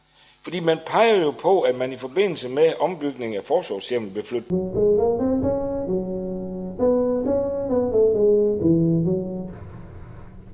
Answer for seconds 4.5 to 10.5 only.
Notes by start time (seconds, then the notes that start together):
4.50 F#3
4.75 G#3
4.97 A#3
5.19 C4
5.42 C#4
5.87 F#3
6.79 B3
7.25 C#4
7.69 B3
7.91 A3
8.13 G#3
8.61 E3
9.04 F#3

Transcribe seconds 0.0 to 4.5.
Fordi man peger jo på, at man i forbindelse med ombygningen af forsorgshjemmet vil flytte